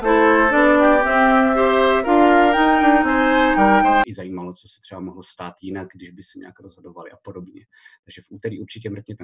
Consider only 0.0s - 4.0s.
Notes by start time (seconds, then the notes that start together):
0.00 A3 E4 A4 C5
0.49 B3 D4 D5
0.79 G4
1.01 C4 E5
1.54 G4 C5
2.03 D4 F4 A#4 F5
2.52 D#4 G5
2.81 D4
3.03 C4 C5 G#5
3.55 G3 A#4 G5
3.83 G#3 C5